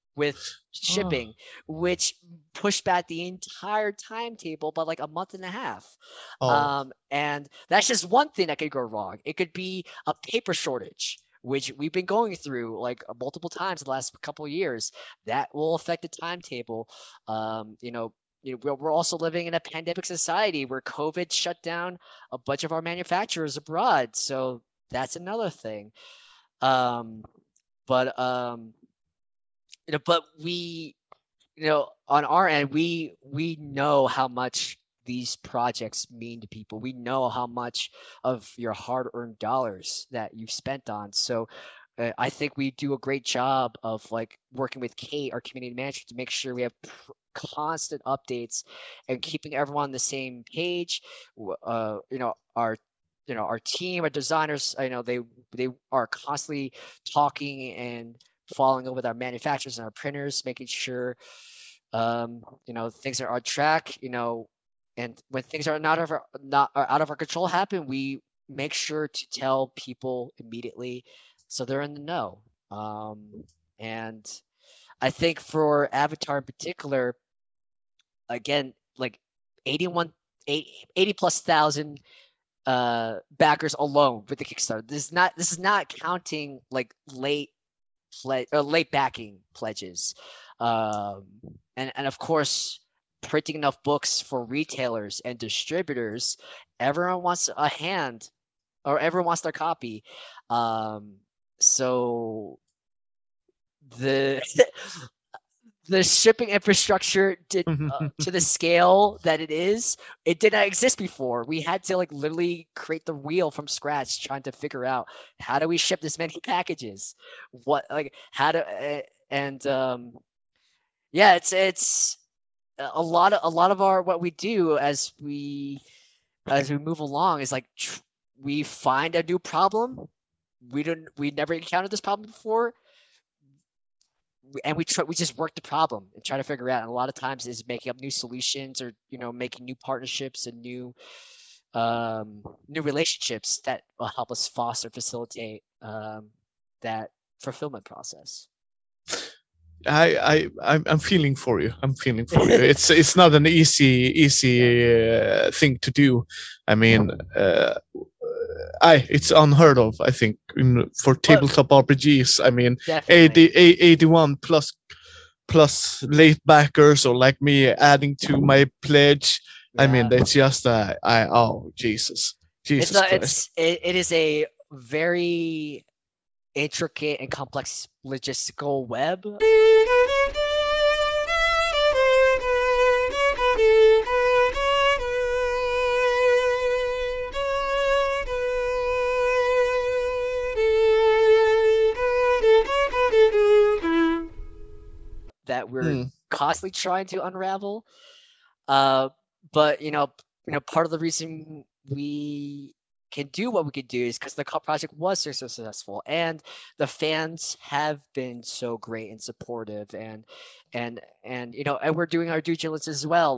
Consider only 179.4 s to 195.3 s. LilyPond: \new Staff \with { instrumentName = "violin" } { \time 4/4 \tempo 4 = 129 a'4 b'8 cis''8 d''2 | e''4 d''8 c''4 b'4. | cis''8 b'8 a'4 b'4 cis''4 | b'1~ |
b'4 cis''2 b'4~ | b'1 | a'2. b'4 | a'8 cis''8 b'8 a'8 gis'4 e'4 | }